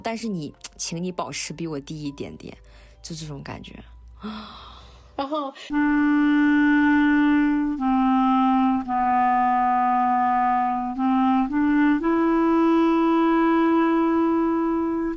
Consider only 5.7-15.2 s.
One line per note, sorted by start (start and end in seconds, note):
5.70 7.78 D4
7.78 8.83 C4
8.85 10.95 B3
10.95 11.48 C4
11.48 12.00 D4
12.00 15.15 E4